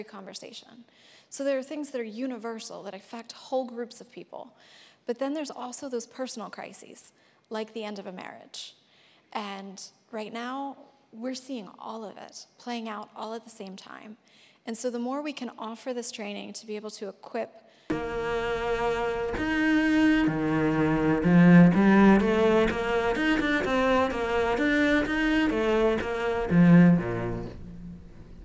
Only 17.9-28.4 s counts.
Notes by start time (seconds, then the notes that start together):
17.90 A#3
19.37 D#4
20.27 D#3
21.23 F3
21.74 G3
22.20 A3
22.70 A#3
23.15 D#4
23.40 D4
23.64 C4
24.10 A#3
24.57 D4
25.05 D#4
25.50 A3
26.01 A#3
26.50 F3
26.97 A#2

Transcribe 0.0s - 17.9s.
conversation. So there are things that are universal that affect whole groups of people. But then there's also those personal crises, like the end of a marriage. And right now, we're seeing all of it playing out all at the same time. And so the more we can offer this training to be able to equip